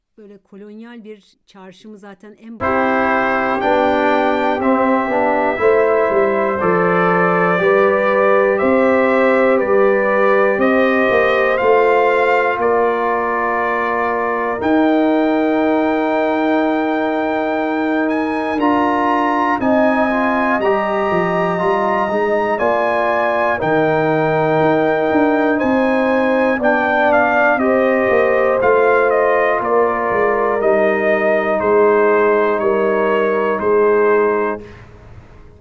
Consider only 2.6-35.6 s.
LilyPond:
<<
  \new Staff \with { instrumentName = "trumpet" } { \time 4/4 \tempo 4 = 60 c''4 g''4 e''2 | d''2 e''4 d''4 | dis''4 f''4 d''2 | g''2.~ g''8 gis''8 |
ais''4 gis''4 ais''2 | gis''4 g''2 gis''4 | g''8 f''8 dis''4 f''8 dis''8 d''4 | dis''4 c''4 cis''4 c''4 | }
  \new Staff \with { instrumentName = "horn" } { \time 4/4 g'2. c''4~ | c''4 b'4 c''4 b'4 | c''2 ais'2~ | ais'1~ |
ais'4 dis''2. | d''4 ais'2 c''4 | d''4 c''2 ais'4~ | ais'4 gis'4 ais'4 gis'4 | }
  \new Staff \with { instrumentName = "trombone" } { \time 4/4 e'4 d'4 c'8 d'8 e'4 | a'4 g'2.~ | g'4 f'2. | dis'1 |
f'4 dis'8 f'8 g'4 f'8 dis'8 | f'4 dis'2. | d'4 g'4 f'2 | dis'1 | }
  \new Staff \with { instrumentName = "tuba" } { \time 4/4 c'4 b4 c'8 b8 a8 g8 | f4 g4 c'4 g4 | c'8 ais8 a4 ais2 | dis'1 |
d'4 c'4 g8 f8 g8 gis8 | ais4 dis4 dis'8 d'8 c'4 | b4 c'8 ais8 a4 ais8 gis8 | g4 gis4 g4 gis4 | }
>>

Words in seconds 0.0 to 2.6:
böyle kolonyal bir çağrışımı zaten en